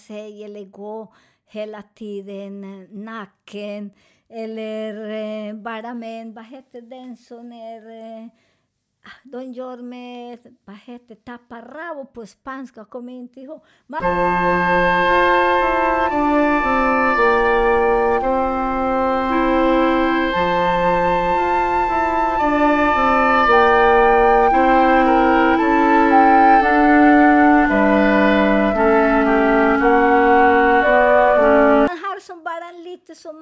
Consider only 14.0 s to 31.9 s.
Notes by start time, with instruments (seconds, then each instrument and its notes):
14.00 bassoon F3, clarinet F4, oboe C5, flute A5
15.05 bassoon F4
15.60 bassoon E4
16.10 bassoon D4, oboe D5
16.62 bassoon C4
17.16 bassoon A#3, flute G5
18.21 bassoon C4, oboe C5
19.29 clarinet E4
20.31 bassoon F3, clarinet F4, flute A5
21.35 bassoon F4
21.88 bassoon E4
22.38 bassoon D4, oboe D5
22.94 bassoon C4
23.46 bassoon A#3, flute G5
24.50 bassoon C4, clarinet E4, oboe C5
25.05 oboe A#4
25.57 bassoon C#4, oboe A4, flute A5
26.10 flute G5
26.60 bassoon D4, clarinet D4, flute F#5
27.68 bassoon G3, oboe B4, flute E5
28.73 bassoon A3, clarinet C#4, oboe A4
29.25 oboe G4
29.79 bassoon A#3, oboe F#4, flute F#5
30.82 bassoon B3, clarinet B3, flute D5
31.35 bassoon A3, clarinet C#4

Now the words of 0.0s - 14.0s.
sig eller går hela tiden naken eller eh, bara med en, vad heter den som är eh, de gör med, vad heter taparrabo på spanska, jag kommer inte ihåg. Man